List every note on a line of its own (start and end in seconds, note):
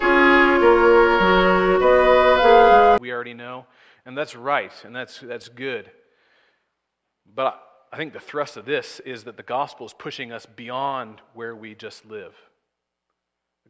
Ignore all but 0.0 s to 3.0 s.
0.00 0.60 C#4
0.00 1.21 F4
0.00 0.59 G#4
0.00 1.79 C#5
0.60 1.19 A#3
0.60 1.80 A#4
1.19 1.79 F#3
1.19 2.41 F#4
1.80 2.41 B3
1.80 2.98 B4
1.80 2.37 D#5
2.37 2.70 A#3
2.37 2.98 G#4
2.37 2.97 F5
2.70 2.98 G#3